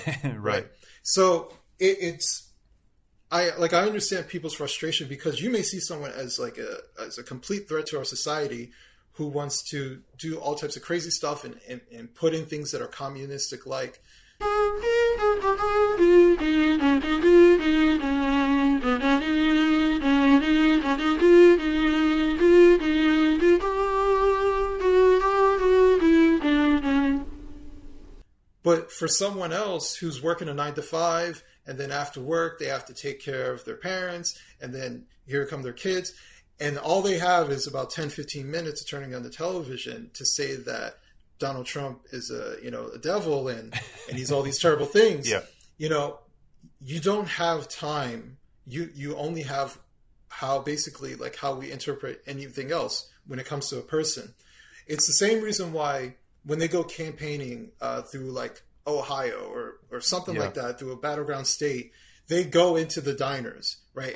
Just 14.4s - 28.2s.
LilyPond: \new Staff \with { instrumentName = "viola" } { \time 4/4 \tempo 4 = 150 gis'4 ais'4 gis'8 g'8 gis'4 | f'4 dis'4 cis'8 dis'8 f'4 | dis'4 cis'2 b8 cis'8 | dis'2 cis'4 dis'4 |
cis'8 dis'8 f'4 dis'2 | f'4 dis'4. f'8 g'4~ | g'2 fis'4 g'4 | fis'4 e'4 d'4 cis'4 | }